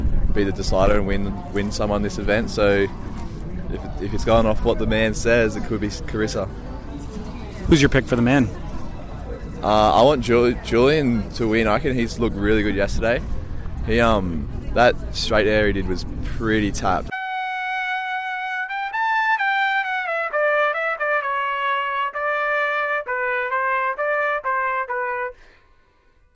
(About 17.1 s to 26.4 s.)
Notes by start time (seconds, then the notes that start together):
17.10 F#5
18.69 G5
18.92 A5
19.38 G5
19.84 F#5
20.07 E5
20.32 D5
20.73 E5
20.98 D5
21.21 C#5
22.13 D5
23.06 B4
23.50 C5
23.97 D5
24.44 C5
24.88 B4